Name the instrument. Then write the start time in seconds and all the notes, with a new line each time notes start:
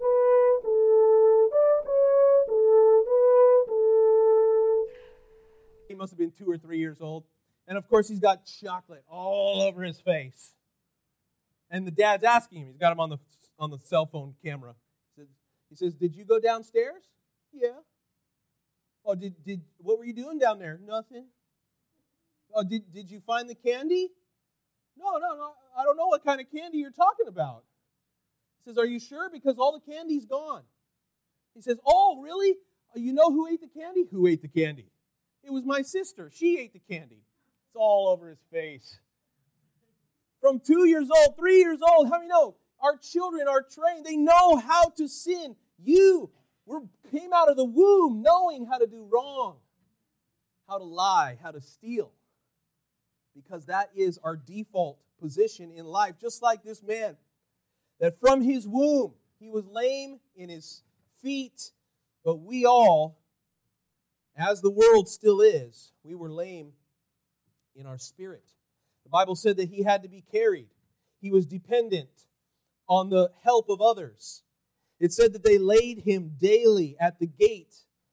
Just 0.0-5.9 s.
horn
0.00 B4
0.63 A4
1.51 D5
1.85 C#5
2.48 A4
3.06 B4
3.67 A4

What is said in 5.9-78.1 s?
he must have been two or three years old. And of course, he's got chocolate all over his face. And the dad's asking him, he's got him on the, on the cell phone camera. He says, he says, Did you go downstairs? Yeah. Oh, did, did what were you doing down there? Nothing. Oh, did, did you find the candy? No, no, no. I don't know what kind of candy you're talking about. He says, Are you sure? Because all the candy's gone. He says, Oh, really? You know who ate the candy? Who ate the candy? It was my sister. She ate the candy. It's all over his face. From two years old, three years old, how many know? Our children are trained. They know how to sin. You were, came out of the womb knowing how to do wrong, how to lie, how to steal. Because that is our default position in life. Just like this man, that from his womb, he was lame in his feet, but we all, as the world still is, we were lame in our spirit. The Bible said that he had to be carried, he was dependent on the help of others. It said that they laid him daily at the gate